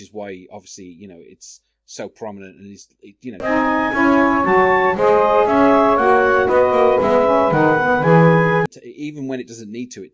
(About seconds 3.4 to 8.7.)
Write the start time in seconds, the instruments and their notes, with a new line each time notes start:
3.40 double bass C4, saxophone D#4 D#5, clarinet G#5
3.92 double bass C#4, saxophone E4 C#5
4.42 double bass F#3, saxophone F#4, clarinet A5
4.95 double bass G#3, saxophone G#4 C5, clarinet D#5
5.45 double bass C#4, saxophone C#5, clarinet E5
5.97 double bass A#3, saxophone F#4, clarinet F#5
6.46 double bass B3, saxophone B4, clarinet D#5
6.72 double bass A#3
7.00 double bass G#3, saxophone B3, clarinet E5
7.25 saxophone C#4
7.51 double bass D#3, saxophone D#4, clarinet F#5
7.77 saxophone B3
8.02 double bass E3, saxophone G#4, clarinet G#5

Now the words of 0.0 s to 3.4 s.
is why obviously, you know, it's so prominent and it's, you know,